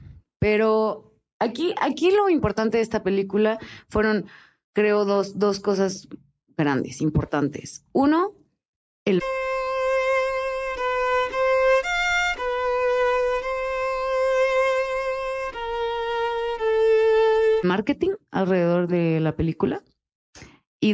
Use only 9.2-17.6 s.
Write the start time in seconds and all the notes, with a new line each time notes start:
9.20 C5
10.76 B4
11.31 C5
11.83 F5
12.37 B4
13.42 C5
15.53 A#4
16.58 A4